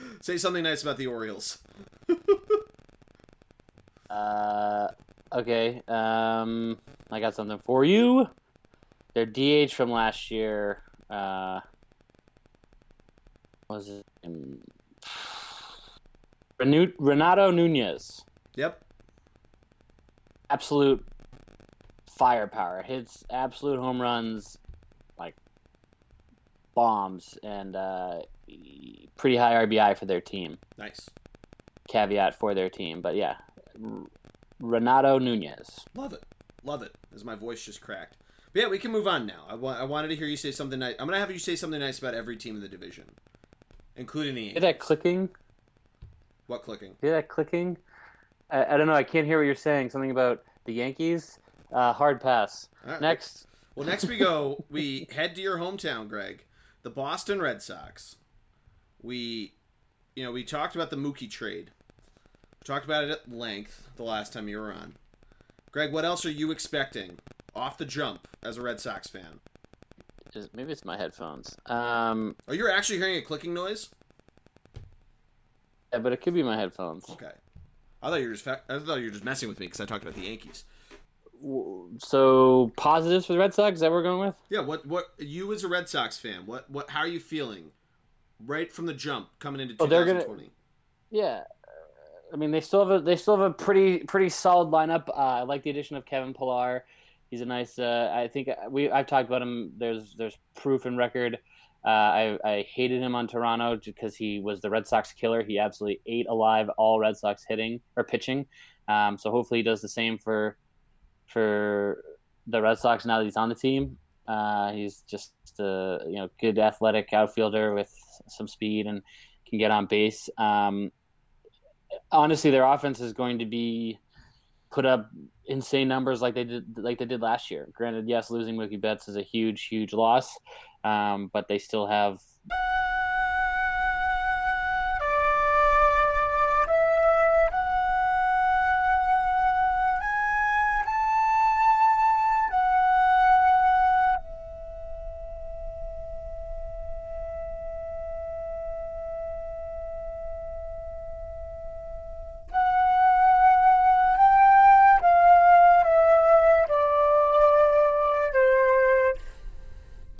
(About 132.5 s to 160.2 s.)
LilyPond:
\new Staff \with { instrumentName = "flute" } { \time 4/4 \tempo 4 = 72 fis''2. d''4~ | d''4 e''4 fis''2~ | fis''4 gis''4 a''2 | fis''2 e''2~ |
e''1~ | e''1 | fis''2 g''4 f''4 | e''4 d''2 c''4 | }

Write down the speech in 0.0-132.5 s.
Say something nice about the Orioles. Uh, okay. Um, I got something for you. Their DH from last year. Uh, was it Renato Nunez? Yep. Absolute firepower. Hits absolute home runs, like bombs, and uh, pretty high RBI for their team. Nice. Caveat for their team, but yeah, R- Renato Nunez. Love it. Love it. As my voice just cracked. But yeah, we can move on now. I, wa- I wanted to hear you say something nice. I'm going to have you say something nice about every team in the division, including the Hear that clicking? What clicking? Hear that clicking? I, I don't know. I can't hear what you're saying. Something about the Yankees. Uh, hard pass. Right. Next. Well, next we go. we head to your hometown, Greg, the Boston Red Sox. We, you know, we talked about the Mookie trade. We talked about it at length the last time you were on. Greg, what else are you expecting off the jump as a Red Sox fan? Is, maybe it's my headphones. Um, Oh, you're actually hearing a clicking noise? yeah, but it could be my headphones. Okay. I thought you were just fa- I thought you were just messing with me because I talked about the Yankees. So positives for the Red Sox. Is that what we're going with? Yeah, what what you as a Red Sox fan, what what how are you feeling right from the jump coming into Oh, they're gonna- 2020? Yeah. I mean, they still have a they still have a pretty pretty solid lineup. Uh, I like the addition of Kevin Pillar. He's a nice. Uh, I think we I've talked about him. There's there's proof and record. Uh, I I hated him on Toronto because he was the Red Sox killer. He absolutely ate alive all Red Sox hitting or pitching. Um, so hopefully he does the same for for the Red Sox now that he's on the team. Uh, he's just a you know good athletic outfielder with some speed and can get on base. Um, honestly, their offense is going to be put up insane numbers like they did like they did last year. Granted, yes, losing Mookie Betts is a huge, huge loss, um, but they still have